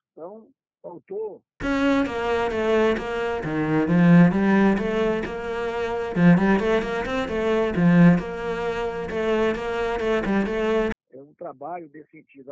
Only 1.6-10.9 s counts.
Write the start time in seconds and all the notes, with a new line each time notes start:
1.62 C#4
2.05 A#3
2.51 A3
2.97 A#3
3.43 D#3
3.87 F3
4.31 G3
4.78 A3
5.25 A#3
6.15 F3
6.37 G3
6.59 A3
6.81 A#3
7.05 C4
7.28 A3
7.76 F3
8.18 A#3
9.09 A3
9.55 A#3
9.99 A3
10.25 G3
10.46 A3